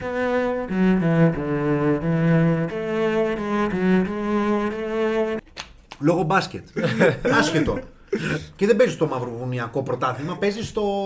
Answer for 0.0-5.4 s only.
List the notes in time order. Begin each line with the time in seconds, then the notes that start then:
0.00 B3
0.69 F#3
1.01 E3
1.35 D3
2.01 E3
2.70 A3
3.37 G#3
3.71 F#3
4.06 G#3
4.71 A3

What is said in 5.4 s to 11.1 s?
Λόγω μπάσκετ. Άσχετο. Και δεν παίζει στο μαυροβουνιακό πρωτάθλημα, παίζει στο,